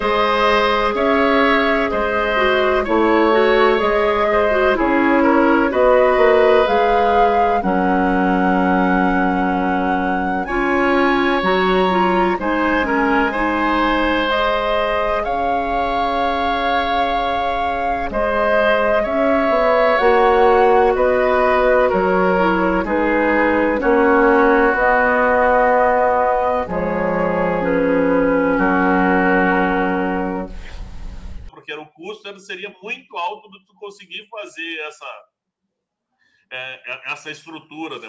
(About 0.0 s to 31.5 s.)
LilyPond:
<<
  \new Staff \with { instrumentName = "flute" } { \time 4/4 \tempo 4 = 63 dis''4 e''4 dis''4 cis''4 | dis''4 cis''4 dis''4 f''4 | fis''2. gis''4 | ais''4 gis''2 dis''4 |
f''2. dis''4 | e''4 fis''4 dis''4 cis''4 | b'4 cis''4 dis''2 | cis''4 b'4 ais'2 | }
  \new Staff \with { instrumentName = "oboe" } { \time 4/4 c''4 cis''4 c''4 cis''4~ | cis''8 c''8 gis'8 ais'8 b'2 | ais'2. cis''4~ | cis''4 c''8 ais'8 c''2 |
cis''2. c''4 | cis''2 b'4 ais'4 | gis'4 fis'2. | gis'2 fis'2 | }
  \new Staff \with { instrumentName = "clarinet" } { \time 4/4 gis'2~ gis'8 fis'8 e'8 fis'8 | gis'8. fis'16 e'4 fis'4 gis'4 | cis'2. f'4 | fis'8 f'8 dis'8 cis'8 dis'4 gis'4~ |
gis'1~ | gis'4 fis'2~ fis'8 e'8 | dis'4 cis'4 b2 | gis4 cis'2. | }
  \new Staff \with { instrumentName = "bassoon" } { \time 4/4 gis4 cis'4 gis4 a4 | gis4 cis'4 b8 ais8 gis4 | fis2. cis'4 | fis4 gis2. |
cis'2. gis4 | cis'8 b8 ais4 b4 fis4 | gis4 ais4 b2 | f2 fis2 | }
>>